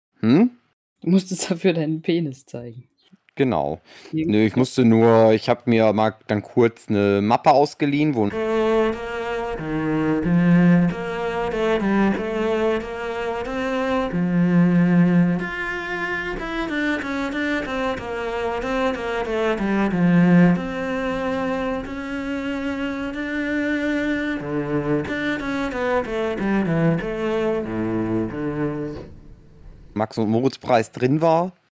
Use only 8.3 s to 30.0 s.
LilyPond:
\new Staff \with { instrumentName = "cello" } { \time 4/4 \tempo 4 = 93 a4 ais4 dis4 f4 | ais4 a8 g8 a4 ais4 | c'4 f2 f'4~ | f'8 e'8 d'8 cis'8 d'8 c'8 ais4 |
c'8 ais8 a8 g8 f4 c'4~ | c'4 cis'2 d'4~ | d'4 d4 d'8 cis'8 b8 a8 | g8 e8 a4 a,4 d4 | }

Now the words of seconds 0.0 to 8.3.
Hm? Du musstest dafür deinen Penis zeigen. Genau. Nö, ich musste nur, ich habe mir mal dann kurz eine Mappe ausgeliehen, wo ein